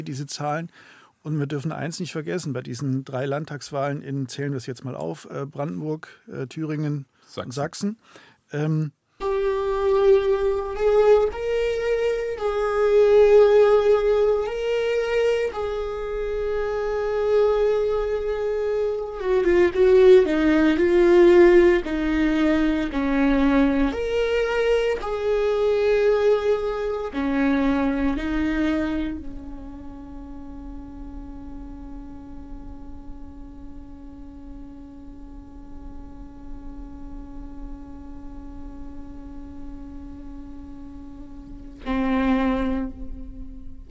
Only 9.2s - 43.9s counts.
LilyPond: \new Staff \with { instrumentName = "viola" } { \time 4/4 \tempo 4 = 57 g'4. gis'8 ais'4 gis'4~ | gis'4 ais'4 gis'2~ | gis'4. fis'16 f'16 fis'8 dis'8 f'4 | dis'4 cis'4 ais'4 gis'4~ |
gis'4 cis'4 dis'4 cis'4~ | cis'1~ | cis'1~ | cis'2. c'4 | }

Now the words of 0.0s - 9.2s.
diese Zahlen. Und wir dürfen eins nicht vergessen, bei diesen drei Landtagswahlen in, zählen wir es jetzt mal auf, äh, Brandenburg, äh, Thüringen Sachsen. und Sachsen, ähm,